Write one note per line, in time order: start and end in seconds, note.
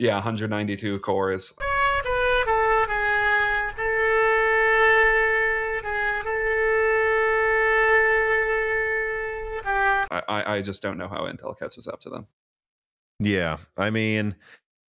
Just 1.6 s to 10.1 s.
1.60 2.02 C#5
2.04 2.46 B4
2.46 2.87 A4
2.87 3.72 G#4
3.77 5.83 A4
5.83 6.24 G#4
6.24 9.62 A4
9.64 10.06 G4